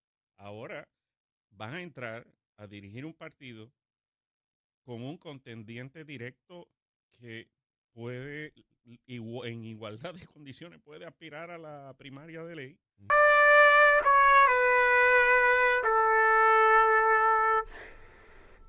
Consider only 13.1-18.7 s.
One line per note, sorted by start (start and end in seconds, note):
13.10 14.01 D5
14.04 14.47 C#5
14.47 15.83 B4
15.84 17.65 A4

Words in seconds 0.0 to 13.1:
ahora van a entrar a dirigir un partido con un contendiente directo que puede, en igualdad de condiciones, puede aspirar a la primaria de ley